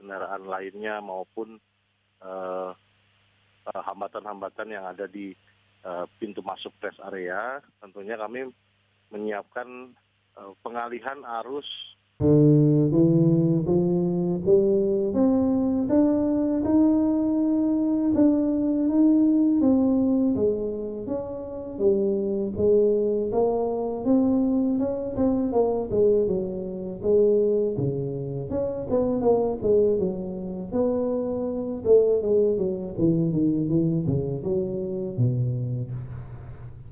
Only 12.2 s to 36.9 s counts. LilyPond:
\new Staff \with { instrumentName = "tuba" } { \time 4/4 \tempo 4 = 81 d4 e4 f4 g4 | c'4 d'4 dis'2 | d'4 dis'4 c'4 gis4 | cis'4 g4 gis4 ais4 |
c'4 cis'8 c'8 ais8 gis8 fis4 | gis4 cis4 cis'8 b8 ais8 gis8 | fis4 b4. a8 gis8 fis8 | e8 dis8 e8 cis8 fis4 b,4 | }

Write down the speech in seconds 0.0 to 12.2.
kendaraan lainnya maupun hambatan hambatan-hambatan yang ada di uh, pintu masuk rest area, tentunya kami menyiapkan uh, pengalihan arus